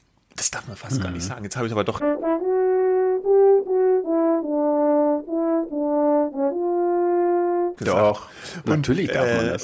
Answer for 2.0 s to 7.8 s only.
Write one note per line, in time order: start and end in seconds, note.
2.00 2.20 D4
2.21 2.40 E4
2.40 3.22 F#4
3.23 3.65 G4
3.66 4.04 F#4
4.04 4.42 E4
4.42 5.24 D4
5.27 5.68 E4
5.70 6.32 D4
6.32 6.51 C#4
6.51 7.74 F4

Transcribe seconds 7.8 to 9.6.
gesagt. Mhm. Doch, natürlich darf man das